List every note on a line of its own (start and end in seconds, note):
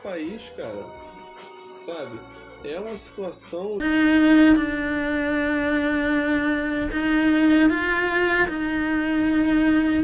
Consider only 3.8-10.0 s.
3.80 4.56 D#4
4.56 6.90 D4
6.92 7.70 D#4
7.70 8.48 F4
8.48 10.03 D#4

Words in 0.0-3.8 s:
país, cara. Sabe? é uma situação